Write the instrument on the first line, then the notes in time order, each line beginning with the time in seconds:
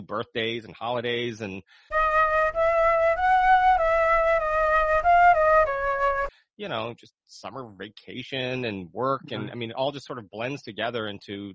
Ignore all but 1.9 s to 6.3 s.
flute
1.90 D#5
2.53 E5
3.16 F#5
3.78 E5
4.39 D#5
5.03 F5
5.34 D#5
5.65 C#5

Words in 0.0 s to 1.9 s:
birthdays and holidays and,